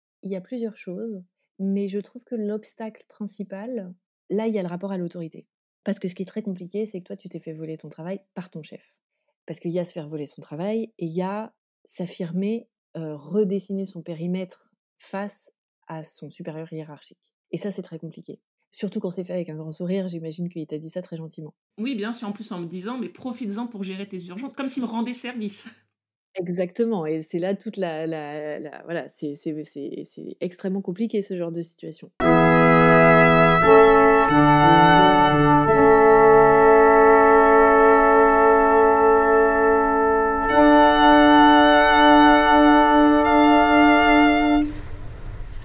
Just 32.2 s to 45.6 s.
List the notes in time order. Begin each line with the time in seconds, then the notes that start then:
32.20 E3 B3 G#4 E5
33.60 A3 C#4 A4
34.28 D3 D4 F#5
34.62 E3
34.96 F#3
35.31 D3
35.66 A3 C#4 E5
40.48 D4 F#5
43.24 F5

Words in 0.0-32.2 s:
il y a plusieurs choses. Mais je trouve que l'obstacle principal, là, il y a le rapport à l'autorité. Parce que ce qui est très compliqué, c'est que toi, tu t'es fait voler ton travail par ton chef. Parce qu'il y a se faire voler son travail et il y a s'affirmer, euh, redessiner son périmètre face à son supérieur hiérarchique. Et ça, c'est très compliqué. Surtout quand c'est fait avec un grand sourire, j'imagine qu'il t'a dit ça très gentiment. Oui, bien sûr, en plus en me disant, mais profites-en pour gérer tes urgences, comme s'il me rendait service. Exactement, et c'est là toute la, la, la voilà, c'est extrêmement compliqué ce genre de situation.